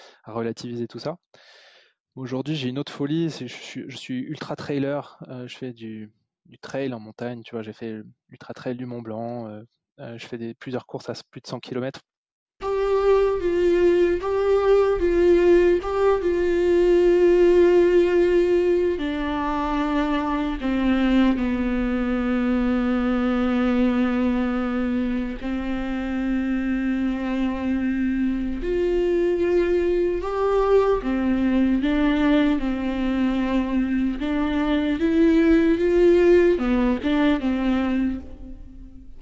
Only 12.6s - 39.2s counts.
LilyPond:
\new Staff \with { instrumentName = "viola" } { \time 4/4 \tempo 4 = 75 g'4 f'4 g'4 f'4 | g'8 f'2.~ f'8 | d'2 c'4 b4~ | b1 |
c'1 | f'2 g'4 c'4 | d'4 c'2 d'4 | e'4 f'4 b8 d'8 c'4 | }